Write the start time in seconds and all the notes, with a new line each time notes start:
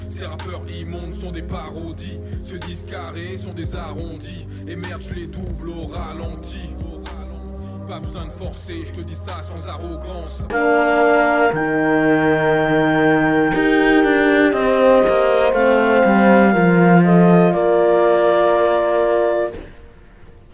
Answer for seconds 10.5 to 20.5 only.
10.50 A#3 D4 A#4 F5
11.52 D#3 D#4 G5
13.54 D#4 G4
14.04 D4
14.52 C4 C5 D#5
15.08 A#3
15.52 A3 C4 F5
16.04 G3
16.52 F3 F4 A#4
17.04 A4 D#5
17.52 A#3 A#4 D5